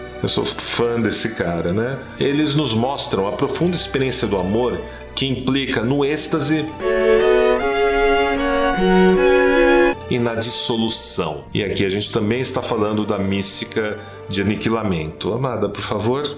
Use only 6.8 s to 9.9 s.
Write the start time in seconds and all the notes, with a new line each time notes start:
6.80 A3 F#4 A4 C#5
7.19 B3 D#5
7.58 C#4 G#4 F5
8.34 A#3 C#5 F#5
8.76 F#3 F#4 A#4
9.16 C#4 B4 G#5
9.54 F4